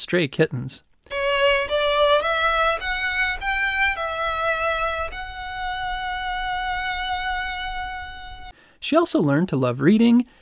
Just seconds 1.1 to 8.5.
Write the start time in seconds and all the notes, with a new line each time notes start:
1.11 C#5
1.68 D5
2.21 E5
2.80 F#5
3.40 G5
3.96 E5
5.11 F#5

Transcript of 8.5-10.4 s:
She also learned to love reading